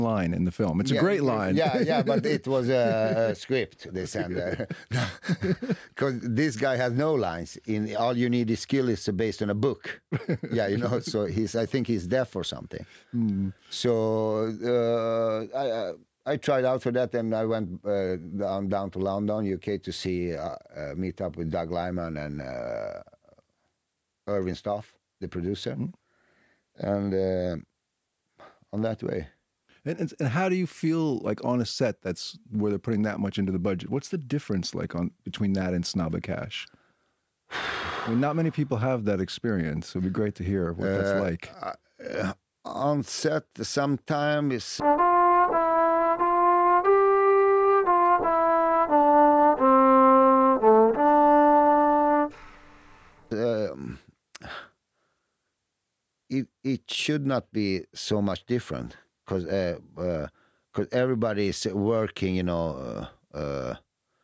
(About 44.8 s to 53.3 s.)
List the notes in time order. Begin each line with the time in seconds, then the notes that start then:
44.80 D4
44.97 F4
45.51 E4
46.19 F4
46.83 G4
47.85 F4
48.23 E4
48.88 D4
49.58 C4
50.60 A3
50.94 D4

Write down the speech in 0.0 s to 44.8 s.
line in the film. It's a great line. Yeah, yeah, but it was a, a script they sent. Because this guy has no lines. In all you need is skill is based on a book. yeah, you know. So he's. I think he's deaf or something. So uh, I. Uh, I tried out for that, and I went uh, down down to London, UK, to see uh, uh, meet up with Doug Liman and uh, Erwin Stoff, the producer, and uh, on that way. And, and, and how do you feel like on a set that's where they're putting that much into the budget? What's the difference like on between that and Snabba Cash? I mean, not many people have that experience. It'd be great to hear what that's Uh, like. uh, on set sometimes